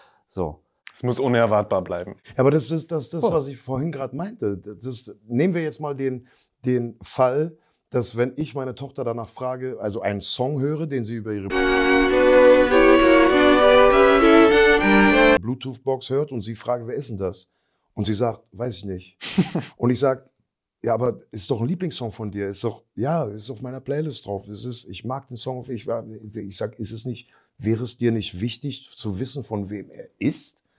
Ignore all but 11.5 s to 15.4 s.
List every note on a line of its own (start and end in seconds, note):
11.50 12.10 A#3
11.50 12.09 C#4
11.50 12.69 F#4
11.50 12.10 F#5
12.09 12.99 B3
12.09 12.69 D4
12.09 12.71 B4
12.69 13.32 E4
12.69 12.99 G4
12.69 13.29 C#5
12.99 13.29 A#3
12.99 13.60 F#4
13.29 13.89 B3
13.29 13.60 D4
13.29 13.89 D5
13.60 14.20 G4
13.60 14.20 B4
13.90 14.50 C#4
13.90 14.50 E5
14.20 14.49 E4
14.20 14.80 A4
14.49 15.37 D4
14.49 14.82 D4
14.49 14.79 F#5
14.79 15.10 G3
14.79 15.12 A#4
14.79 15.37 G5
15.10 15.37 A3
15.10 15.37 C5